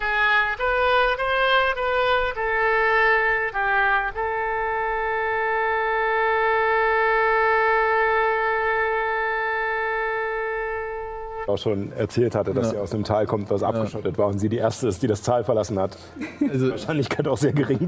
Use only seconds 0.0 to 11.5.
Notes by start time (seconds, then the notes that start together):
0.00 G#4
0.58 B4
1.17 C5
1.75 B4
2.35 A4
3.52 G4
4.14 A4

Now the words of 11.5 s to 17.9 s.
auch schon erzählt hatte, dass ja. sie aus einem Tal kommt, was abgeschottet ja. war und sie die erste ist, die das Tal verlassen hat. Also, Wahrscheinlichkeit auch sehr gering,